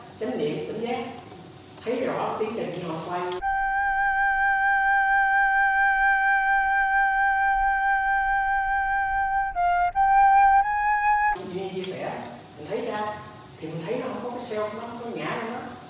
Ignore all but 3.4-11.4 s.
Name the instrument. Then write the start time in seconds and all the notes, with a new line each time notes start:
flute
3.40 G5
9.54 F5
9.94 G5
10.62 G#5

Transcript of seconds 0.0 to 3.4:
chánh niệm tỉnh giác. Thấy rõ tiến trình như họ quay